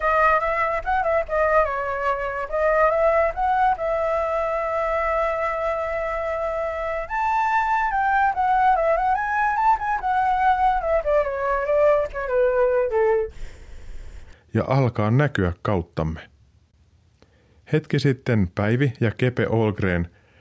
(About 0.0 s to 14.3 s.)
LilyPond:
\new Staff \with { instrumentName = "flute" } { \time 4/4 \tempo 4 = 144 dis''4 e''4 fis''8 e''8 dis''4 | cis''2 dis''4 e''4 | fis''4 e''2.~ | e''1~ |
e''4 a''2 g''4 | fis''4 e''8 fis''8 gis''4 a''8 gis''8 | fis''2 e''8 d''8 cis''4 | d''4 cis''8 b'4. a'4 | }